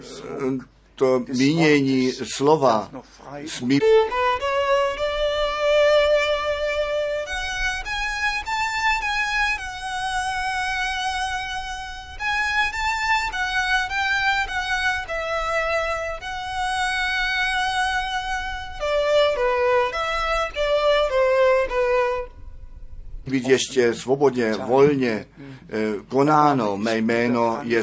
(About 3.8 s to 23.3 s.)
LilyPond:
\new Staff \with { instrumentName = "violin" } { \time 4/4 \tempo 4 = 104 a'8 b'8 cis''4 d''2~ | d''2 fis''4 gis''4 | a''4 gis''4 fis''2~ | fis''2~ fis''8 gis''4 a''8~ |
a''8 fis''4 g''4 fis''4 e''8~ | e''4. fis''2~ fis''8~ | fis''2 d''4 b'4 | e''4 d''4 c''4 b'4 | }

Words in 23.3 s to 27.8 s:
být ještě svobodně, volně konáno. Mé jméno je